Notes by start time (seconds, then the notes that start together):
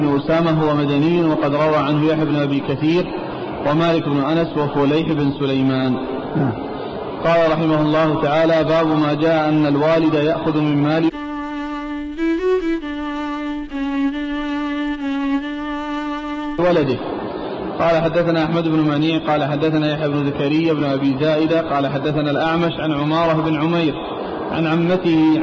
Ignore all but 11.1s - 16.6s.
11.12 D4
12.17 E4
12.38 F#4
12.60 E4
12.81 D4
13.71 C#4
14.12 D4
14.98 C#4
15.41 D4